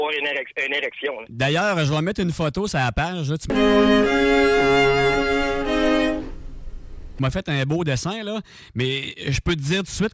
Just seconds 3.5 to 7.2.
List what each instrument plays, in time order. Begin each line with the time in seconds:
3.50 cello G#3, viola C4, violin G#4 D#5
4.04 cello C#4, viola C#4, violin F5
4.61 cello C#3
5.14 cello C#4
5.65 cello C4, viola D#4, violin D#5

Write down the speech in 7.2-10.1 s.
m'as fait un beau dessin, là. Mais je peux te dire tout de suite